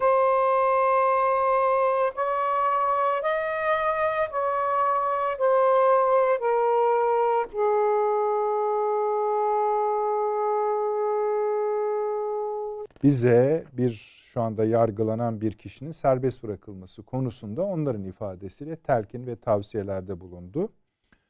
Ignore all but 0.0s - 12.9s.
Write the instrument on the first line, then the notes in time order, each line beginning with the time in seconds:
saxophone
0.00 C5
2.14 C#5
3.21 D#5
4.30 C#5
5.38 C5
6.38 A#4
7.51 G#4